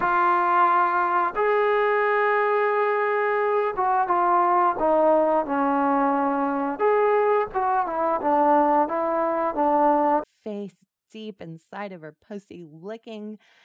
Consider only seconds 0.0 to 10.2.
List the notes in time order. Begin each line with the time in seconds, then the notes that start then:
0.00 F4
1.35 G#4
3.76 F#4
4.07 F4
4.79 D#4
5.45 C#4
6.79 G#4
7.53 F#4
7.86 E4
8.21 D4
8.88 E4
9.55 D4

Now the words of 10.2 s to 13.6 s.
face deep inside of her pussy licking,